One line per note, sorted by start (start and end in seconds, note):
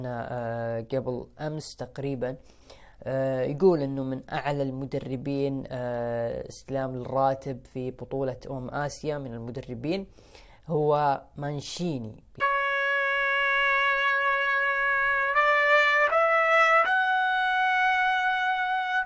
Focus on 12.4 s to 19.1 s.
12.40 15.34 C#5
15.34 16.08 D5
16.10 16.84 E5
16.85 19.06 F#5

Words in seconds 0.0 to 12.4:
أنا قبل أمس تقريبا. يقول إنه من أعلى المدربين آه، استلام الراتب في بطولة ام آسيا من المدربين هو مانشيني ب